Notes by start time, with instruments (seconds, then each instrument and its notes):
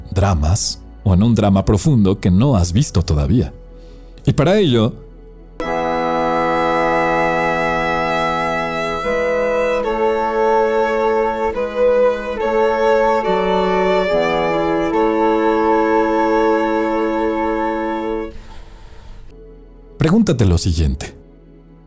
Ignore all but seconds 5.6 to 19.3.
5.60 bassoon E3, clarinet B3, flute G#4, violin E5
8.99 bassoon G#3, clarinet E4, flute B4
9.83 bassoon A3, flute A4, violin C#5
11.53 bassoon G#3, flute B4, violin B4
12.36 bassoon A3, flute A4, violin C#5
13.21 bassoon F#3, clarinet F#4, violin D5
14.06 bassoon E3, clarinet B3, flute G#4
14.50 clarinet E4
14.90 bassoon A3, flute A4, violin C#5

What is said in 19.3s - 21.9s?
pregúntate lo siguiente.